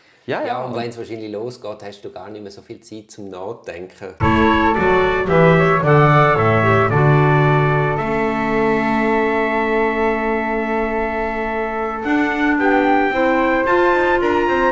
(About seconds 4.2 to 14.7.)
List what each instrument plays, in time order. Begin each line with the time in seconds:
4.20 double bass A3, clarinet E4, flute A4, trumpet C#5
4.74 double bass F#3, clarinet F#4, trumpet D5
5.25 double bass E3, clarinet G4, flute B4, trumpet E5
5.58 flute C#5
5.82 double bass D3, clarinet A4, flute D5, trumpet F#5
6.35 double bass A2, flute C#5, trumpet E5
6.63 clarinet G4
6.89 double bass D3, clarinet F#4, flute A4, trumpet D5
7.97 double bass A3, clarinet C#4, trumpet E5
12.03 clarinet D4, double bass D4, trumpet F#5
12.58 double bass B3, flute G4, trumpet G5
13.10 double bass C4, clarinet E4, flute C5
13.65 double bass F4, clarinet F4, trumpet A5
13.93 double bass D#4
14.20 double bass D4, flute A#4, trumpet A#5
14.47 double bass C4, flute C5